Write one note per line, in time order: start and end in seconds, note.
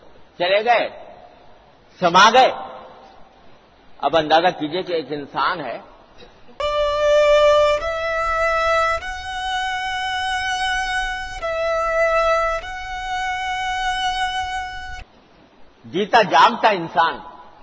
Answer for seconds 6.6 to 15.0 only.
6.60 7.80 D5
7.81 9.01 E5
9.01 11.41 F#5
11.41 12.61 E5
12.62 15.02 F#5